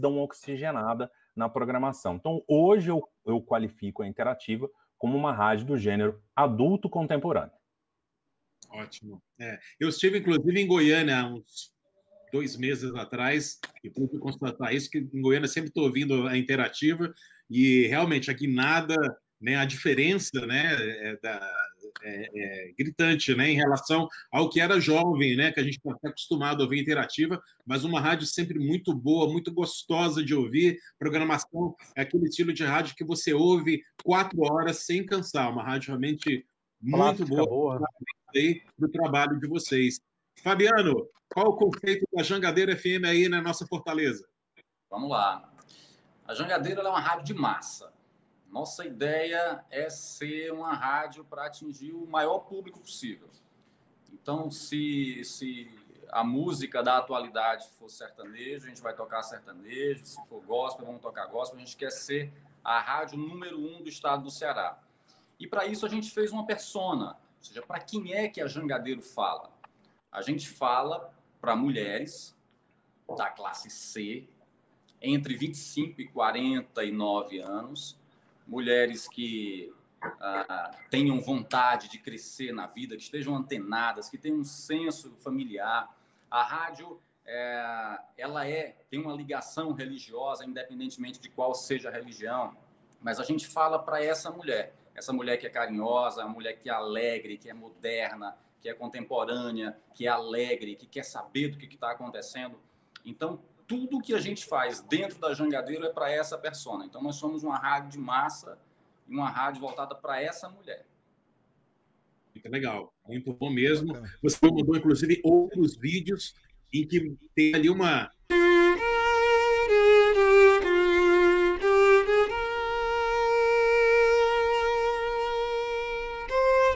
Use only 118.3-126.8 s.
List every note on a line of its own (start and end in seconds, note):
118.30 118.76 F4
118.78 119.68 A#4
119.68 120.14 G#4
120.14 120.61 G4
120.63 121.57 F4
121.61 122.06 G4
122.06 122.29 G#4
122.29 126.28 A#4
126.29 126.75 C5